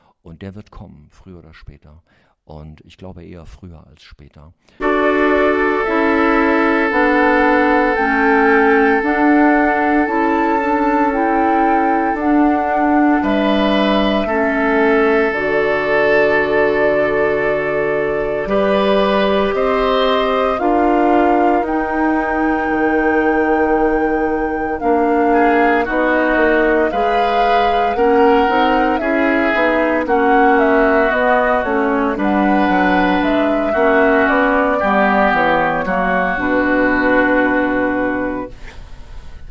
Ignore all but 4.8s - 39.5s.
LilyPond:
<<
  \new Staff \with { instrumentName = "flute" } { \time 4/4 \tempo 4 = 57 d''4 e''4 fis''4 g''4 | fis''4 a''4 g''4 fis''4 | e''2 d''2~ | d''2 dis''4 f''4 |
g''2. f''4 | dis''4 f''4 fis''4 e''4 | fis''8 e''8 dis''8 cis''8 fis''4 e''4 | d''4 cis''4 b'2 | }
  \new Staff \with { instrumentName = "oboe" } { \time 4/4 a'1~ | a'1 | b'4 a'2.~ | a'4 b'4 c''4 ais'4~ |
ais'2.~ ais'8 gis'8 | fis'4 b'4 ais'4 gis'4 | fis'2 b'4. fis'8~ | fis'8 g'4 fis'2~ fis'8 | }
  \new Staff \with { instrumentName = "clarinet" } { \time 4/4 fis'4 e'4 d'4 cis'4 | d'4 e'8 d'8 e'4 d'4~ | d'4 cis'4 fis'2~ | fis'4 g'2 f'4 |
dis'2. d'4 | dis'4 gis'4 cis'8 dis'8 e'8 dis'8 | cis'4 b8 cis'8 d'4. cis'8~ | cis'8 b4 ais8 d'2 | }
  \new Staff \with { instrumentName = "bassoon" } { \time 4/4 d'4 cis'4 b4 a4 | d'4 cis'2 d'4 | g4 a4 d2~ | d4 g4 c'4 d'4 |
dis'4 dis2 ais4 | b8 ais8 gis4 ais8 c'8 cis'8 b8 | ais4 b8 a8 g8 fis8 gis8 ais8 | b8 g8 e8 fis8 b,2 | }
>>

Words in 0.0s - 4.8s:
Und der wird kommen, früher oder später. Und ich glaube eher früher als später.